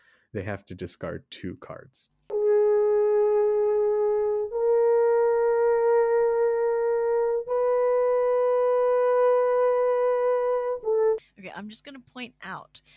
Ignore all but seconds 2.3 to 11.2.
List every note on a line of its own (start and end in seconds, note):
2.30 4.51 G#4
4.51 7.46 A#4
7.46 10.80 B4
10.83 11.18 A4